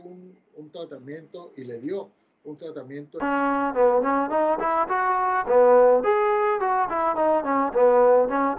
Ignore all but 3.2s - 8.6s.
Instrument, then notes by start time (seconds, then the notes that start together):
trombone
3.20 C#4
3.74 B3
4.01 C#4
4.30 D#4
4.59 E4
4.88 F#4
5.47 B3
6.03 G#4
6.60 F#4
6.89 E4
7.16 D#4
7.44 C#4
7.73 B3
8.28 C#4